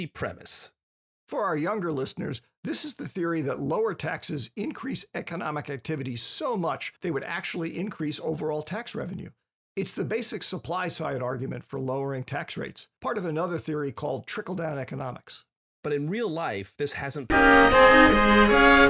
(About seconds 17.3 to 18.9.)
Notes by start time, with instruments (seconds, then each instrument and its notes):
17.30 cello A#3 C#4, oboe G4 D#5
17.70 cello C4, oboe G#4
17.90 cello D#4
18.10 cello G#3 G#4, oboe C5
18.48 cello C#4, oboe C#5 F5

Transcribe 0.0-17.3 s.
premise. For our younger listeners, this is the theory that lower taxes increase economic activity so much they would actually increase overall tax revenue. It's the basic supply side argument for lowering tax rates, part of another theory called trickle down economics. But in real life, this hasn't